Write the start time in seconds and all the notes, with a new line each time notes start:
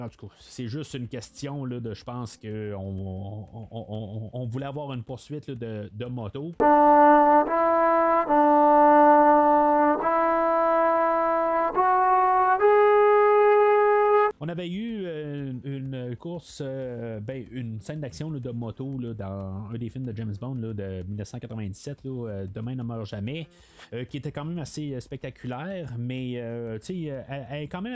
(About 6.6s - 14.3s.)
6.60 D4
7.46 E4
8.27 D4
10.02 E4
11.75 F#4
12.59 G#4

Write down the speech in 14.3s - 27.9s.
On avait eu une, course, ben, une scène d'action de moto là, dans un des films de James Bond de 1997, là, Demain ne meurt jamais, euh, qui était quand même assez euh, spectaculaire, mais euh, elle, elle, est quand même